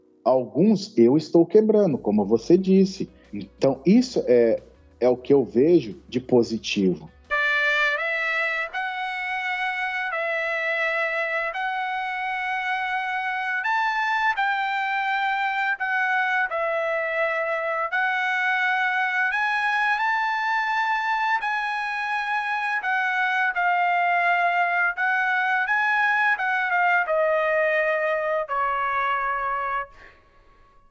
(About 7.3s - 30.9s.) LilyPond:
\new Staff \with { instrumentName = "trumpet" } { \time 4/4 \tempo 4 = 85 d''4 e''4 fis''2 | e''2 fis''2~ | fis''4 a''4 g''2 | fis''4 e''2 fis''4~ |
fis''4 gis''4 a''2 | gis''2 fis''4 f''4~ | f''4 fis''4 gis''4 fis''8 f''8 | dis''2 cis''2 | }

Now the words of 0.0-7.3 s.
alguns eu estou quebrando, como você disse. Então, isso é, é o que eu vejo de positivo,